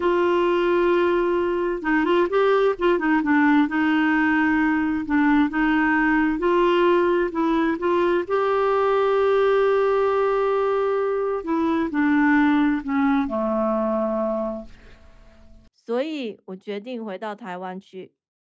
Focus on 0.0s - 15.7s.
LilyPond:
\new Staff \with { instrumentName = "clarinet" } { \time 4/4 \tempo 4 = 131 f'1 | dis'8 f'8 g'4 f'8 dis'8 d'4 | dis'2. d'4 | dis'2 f'2 |
e'4 f'4 g'2~ | g'1~ | g'4 e'4 d'2 | cis'4 a2. | }